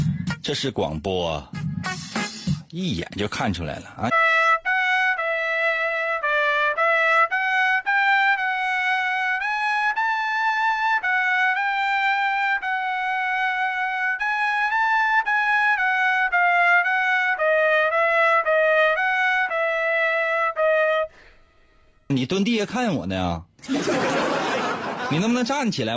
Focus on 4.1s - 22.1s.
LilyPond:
\new Staff \with { instrumentName = "trumpet" } { \time 4/4 \tempo 4 = 113 e''4 fis''4 e''2 | d''4 e''4 fis''4 g''4 | fis''2 gis''4 a''4~ | a''4 fis''4 g''2 |
fis''2. gis''4 | a''4 gis''4 fis''4 f''4 | fis''4 dis''4 e''4 dis''4 | fis''4 e''2 dis''4 | }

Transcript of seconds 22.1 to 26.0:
你蹲地下看我呢？你能不能站起来？